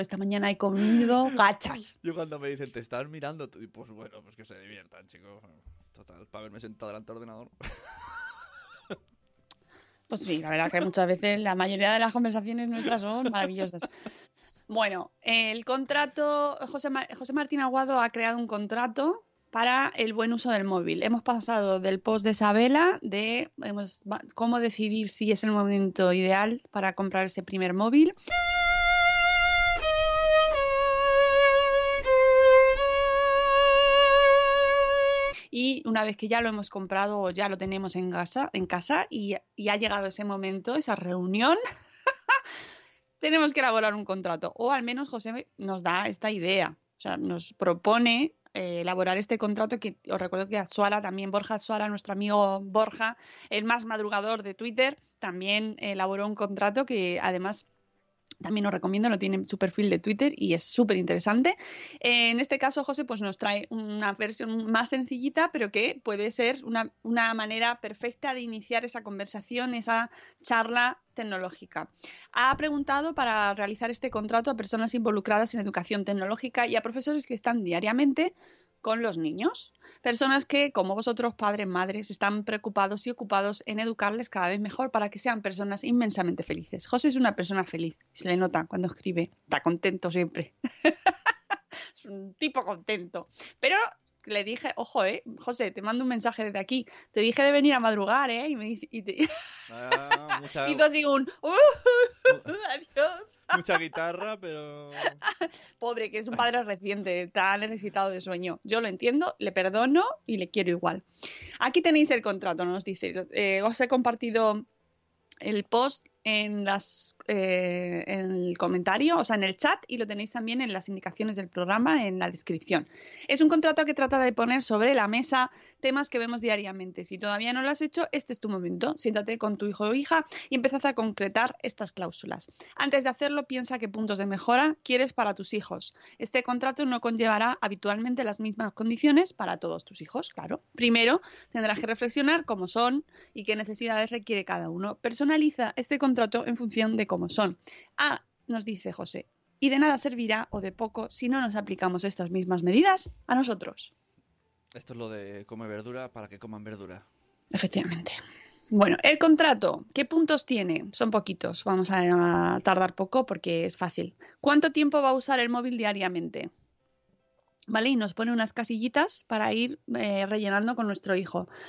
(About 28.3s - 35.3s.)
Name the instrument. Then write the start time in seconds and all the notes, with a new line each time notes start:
violin
28.30 F5
29.81 D#5
30.53 C#5
32.04 C5
32.76 C#5